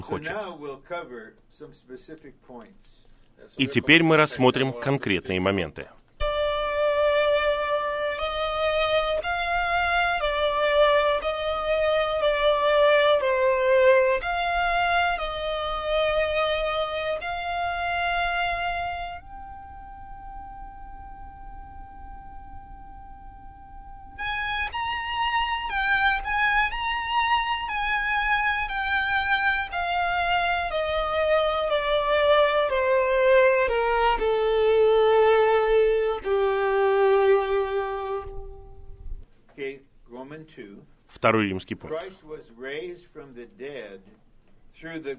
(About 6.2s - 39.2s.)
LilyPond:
\new Staff \with { instrumentName = "violin" } { \time 4/4 \tempo 4 = 60 d''2 dis''4 f''4 | d''4 dis''4 d''4 c''4 | f''4 dis''2 f''4~ | f''4 g''2.~ |
g''2 gis''8 ais''4 g''8 | gis''8 ais''4 gis''4 g''4 f''8~ | f''8 dis''4 d''4 c''4 ais'8 | a'2 g'2 | }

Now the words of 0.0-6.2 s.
хочет. И теперь мы рассмотрим конкретные моменты.